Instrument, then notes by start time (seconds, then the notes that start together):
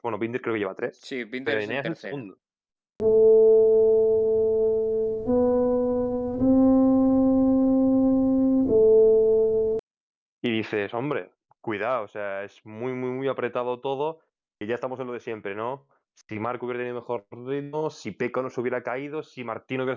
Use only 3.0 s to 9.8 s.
tuba
3.00 A3
5.26 B3
6.39 C4
8.68 A3